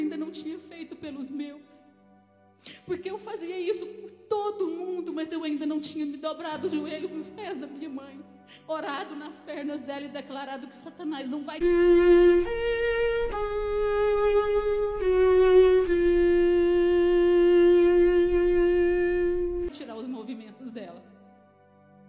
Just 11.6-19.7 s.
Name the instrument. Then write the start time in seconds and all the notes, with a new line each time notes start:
viola
11.61 F4
12.45 A#4
13.32 G#4
15.00 F#4
15.86 F4